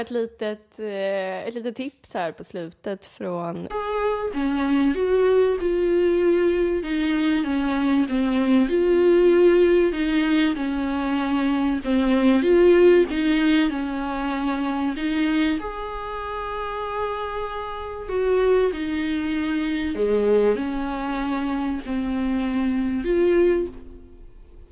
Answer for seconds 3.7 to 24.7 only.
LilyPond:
\new Staff \with { instrumentName = "viola" } { \time 4/4 \tempo 4 = 96 gis'4 cis'4 fis'4 f'4~ | f'4 dis'4 cis'4 c'4 | f'2 dis'4 cis'4~ | cis'4 c'4 f'4 dis'4 |
cis'2 dis'4 gis'4~ | gis'2. fis'4 | dis'2 gis4 cis'4~ | cis'4 c'2 f'4 | }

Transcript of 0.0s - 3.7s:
ett litet, eh, ett litet tips här på slutet från